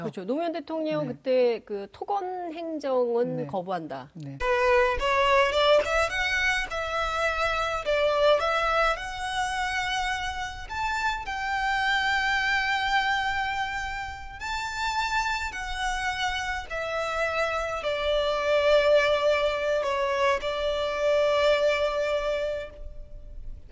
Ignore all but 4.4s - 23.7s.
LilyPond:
\new Staff \with { instrumentName = "violin" } { \time 4/4 \tempo 4 = 105 b'4 cis''4 d''8 e''8 fis''4 | e''2 d''4 e''4 | fis''2. a''4 | g''1~ |
g''4. a''2 fis''8~ | fis''4. e''2 d''8~ | d''2. cis''4 | d''1 | }